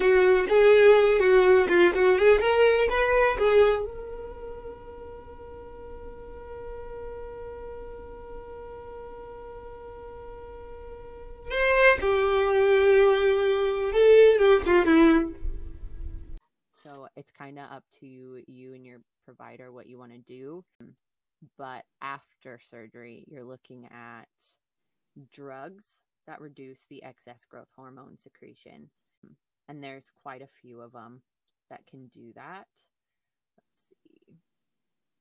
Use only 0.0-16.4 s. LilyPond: \new Staff \with { instrumentName = "violin" } { \time 4/4 \tempo 4 = 125 fis'4 gis'4. fis'4 f'8 | fis'8 gis'8 ais'4 b'4 gis'4 | ais'1~ | ais'1~ |
ais'1~ | ais'1 | c''4 g'2.~ | g'4 a'4 g'8 f'8 e'4 | }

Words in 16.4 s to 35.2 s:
so it's kind of up to you and your provider what you want to do. But after surgery, you're looking at drugs that reduce the excess growth hormone secretion. And there's quite a few of them that can do that. Let's see.